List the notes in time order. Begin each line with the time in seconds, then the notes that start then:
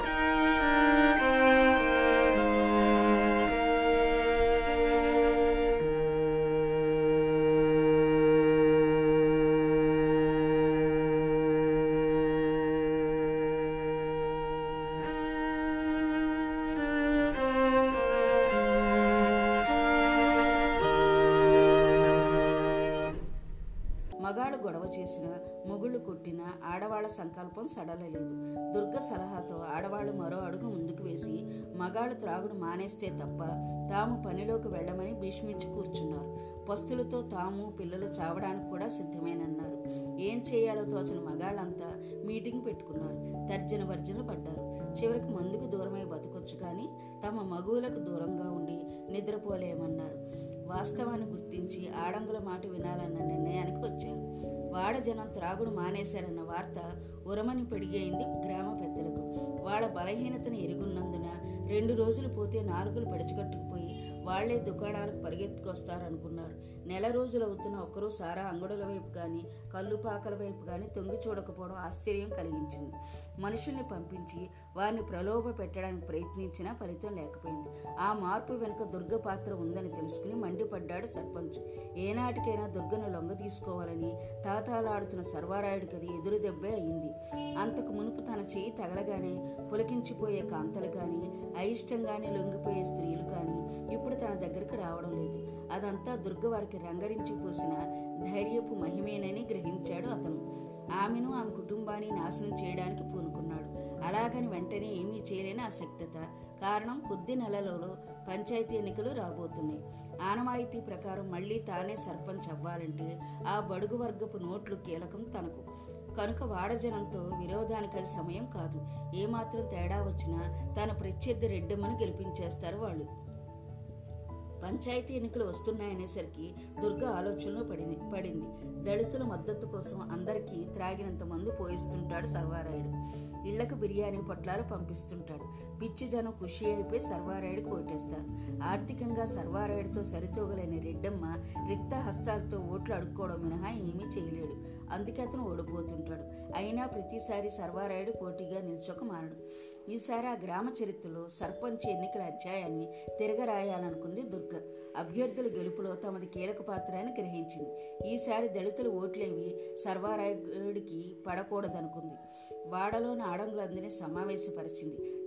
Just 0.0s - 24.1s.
0.00 D#4 A#4 G5
0.60 D4
1.18 C4 C5
1.76 A#3
2.33 G#3 F5
3.48 A#3 A#4
4.65 D4
5.77 D#3 D#4 G5
15.05 D#4
16.76 D4
17.33 C4 C5
17.93 A#3
18.49 G#3 F5
19.64 A#3 D4 A#4
20.79 D#3 G4 D#5